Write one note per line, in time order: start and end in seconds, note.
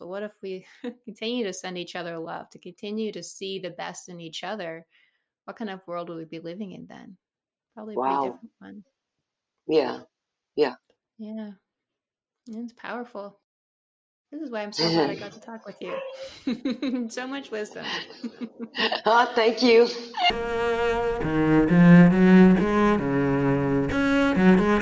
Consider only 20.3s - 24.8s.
20.30 21.20 A#3
21.23 21.68 D#3
21.69 22.11 F3
22.11 22.56 F#3
22.59 22.99 G#3
22.99 23.89 C#3
23.91 24.35 C#4
24.35 24.58 F#3
24.58 24.81 G#3